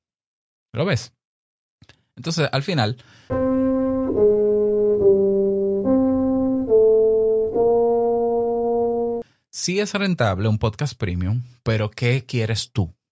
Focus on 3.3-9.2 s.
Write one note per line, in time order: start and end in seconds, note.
3.30 4.11 C4
4.15 4.99 G#3
4.99 5.84 G3
5.84 6.67 C4
6.67 7.52 A3
7.54 9.22 A#3